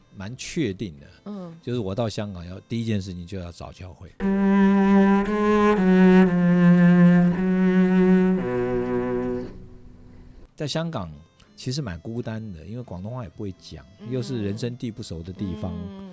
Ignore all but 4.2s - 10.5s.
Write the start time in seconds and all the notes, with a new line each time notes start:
4.20 G3
5.26 G#3
5.76 F#3
6.26 F3
7.36 F#3
8.38 B2